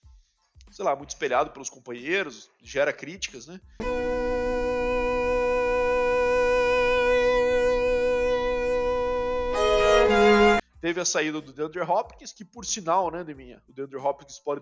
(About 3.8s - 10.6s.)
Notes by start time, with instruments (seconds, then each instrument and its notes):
3.80 cello B3, viola D#4, violin B4 F#5
9.53 viola G#4, violin D#5
9.81 cello A#3
10.07 cello G#3, violin F5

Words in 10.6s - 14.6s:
Teve a saída do DeAndre Hopkins, que por sinal, né, Deminha, o DeAndre Hopkins pode